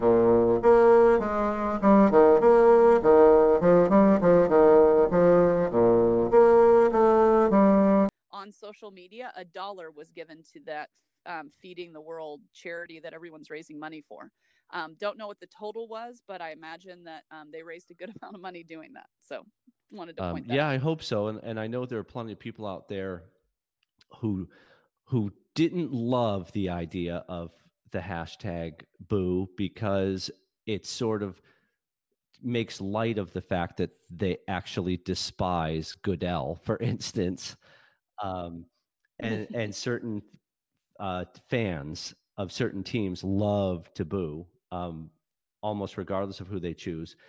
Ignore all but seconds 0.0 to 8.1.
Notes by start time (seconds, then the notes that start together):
0.00 A#2
0.62 A#3
1.19 G#3
1.81 G3
2.11 D#3
2.40 A#3
3.02 D#3
3.60 F3
3.89 G3
4.20 F3
4.48 D#3
5.10 F3
5.70 A#2
6.30 A#3
6.91 A3
7.49 G3